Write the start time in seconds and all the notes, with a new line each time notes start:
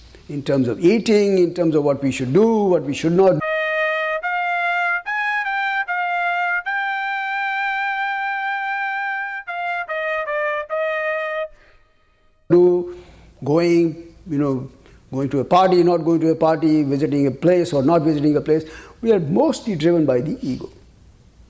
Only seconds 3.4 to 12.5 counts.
3.40 D#5
4.22 F5
5.05 G#5
5.44 G5
5.87 F5
6.65 G5
9.46 F5
9.88 D#5
10.25 D5
10.69 D#5